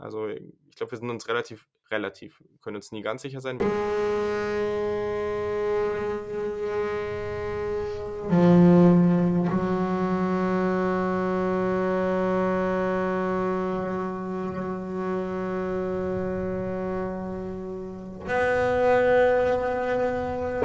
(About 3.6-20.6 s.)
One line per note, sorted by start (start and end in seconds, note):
3.60 8.30 G#3
8.30 9.48 F3
9.49 18.27 F#3
18.27 20.63 B3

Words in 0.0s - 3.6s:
Also ich glaube, wir sind uns relativ, relativ, können uns nie ganz sicher sein.